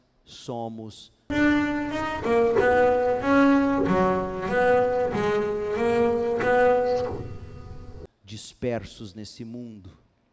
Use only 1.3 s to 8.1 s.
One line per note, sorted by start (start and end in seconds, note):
1.30 1.91 D4
1.91 2.23 D#4
2.24 2.56 A#3
2.59 3.21 B3
3.21 3.85 C#4
3.86 4.49 F#3
4.49 5.12 B3
5.13 5.77 G#3
5.77 6.40 A#3
6.42 7.06 B3